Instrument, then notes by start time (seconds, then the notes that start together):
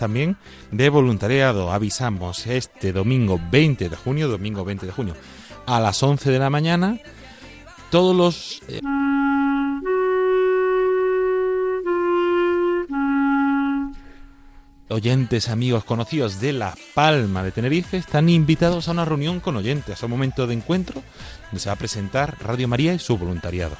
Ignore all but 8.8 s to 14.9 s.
clarinet
8.80 C#4
9.82 F#4
11.82 F4
12.88 C#4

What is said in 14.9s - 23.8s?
oyentes, amigos, conocidos de La Palma de Tenerife están invitados a una reunión con oyentes, a un momento de encuentro donde se va a presentar Radio María y su voluntariado.